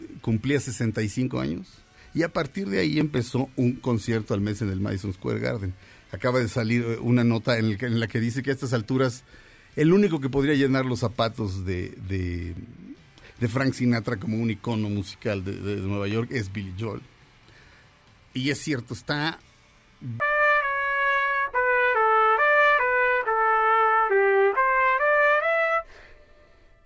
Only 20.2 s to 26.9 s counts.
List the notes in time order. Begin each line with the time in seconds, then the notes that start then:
20.20 D5
20.62 C#5
21.53 B4
21.95 A4
22.38 D5
22.79 B4
23.26 A4
24.10 G4
24.56 C5
24.99 D5
25.41 E5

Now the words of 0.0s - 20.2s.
cumplía 65 años. Y a partir de ahí empezó un concierto al mes en el Madison Square Garden. Acaba de salir eh, una nota en, la que dice que a estas alturas el único que podría llenar los zapatos de, de, Frank Sinatra como un icono musical de, de Nueva York es Billy Joel. Y es cierto, está